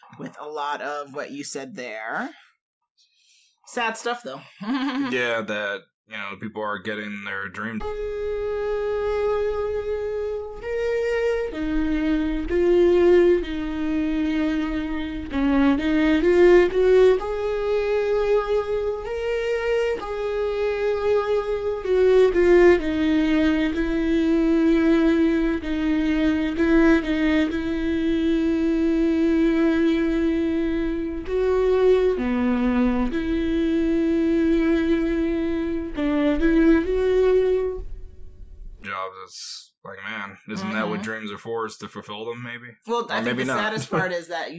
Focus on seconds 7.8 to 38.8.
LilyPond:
\new Staff \with { instrumentName = "viola" } { \time 4/4 \tempo 4 = 64 gis'2. ais'4 | dis'4 f'4 dis'2 | cis'8 dis'8 f'8 fis'8 gis'2 | ais'4 gis'2 fis'8 f'8 |
dis'4 e'2 dis'4 | e'8 dis'8 e'2.~ | e'4 fis'4 b4 e'4~ | e'2 d'8 e'8 fis'4 | }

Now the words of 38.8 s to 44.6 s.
jobs. It's like, man, isn't that what Mhm. dreams are for? Is to fulfill them, maybe? Well, Or I think the not. saddest part is that